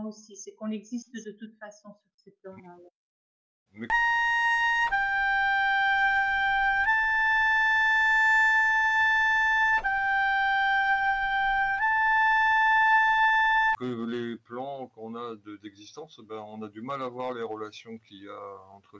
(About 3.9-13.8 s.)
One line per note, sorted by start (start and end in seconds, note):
3.90 4.88 A#5
4.90 6.85 G5
6.85 9.80 A5
9.82 11.79 G5
11.79 13.75 A5